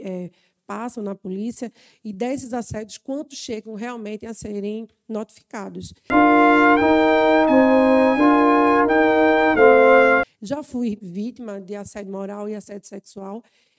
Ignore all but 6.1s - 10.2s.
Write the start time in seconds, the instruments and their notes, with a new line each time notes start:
6.10 tuba D4, trombone F4, horn A#4, trumpet F5
6.76 trombone D#4, tuba D#4, trumpet G5
7.46 tuba C4, horn C5, trumpet G#5
8.15 tuba D4, trombone F4, horn A#4
8.85 tuba D#4, trombone D#4, trumpet G5
9.55 tuba A3, trombone C4, horn C5, trumpet F5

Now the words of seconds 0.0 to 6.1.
é, passam na polícia e desses assédios, quantos chegam realmente a serem notificados.